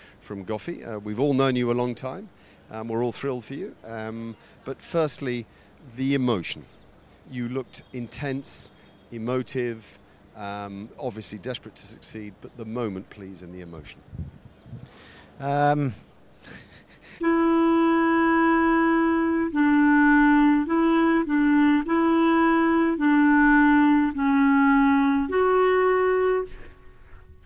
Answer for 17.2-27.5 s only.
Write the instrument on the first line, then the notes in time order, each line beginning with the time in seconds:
clarinet
17.20 E4
19.52 D4
20.66 E4
21.25 D4
21.85 E4
22.97 D4
24.13 C#4
25.29 F#4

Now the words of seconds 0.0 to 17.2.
from Goffey. Uh, we've all known you a long time. Um, we're all thrilled for you. Um, but firstly, the emotion. You looked intense, emotive, um, obviously desperate to succeed. But the moment, please, and the emotion. Um,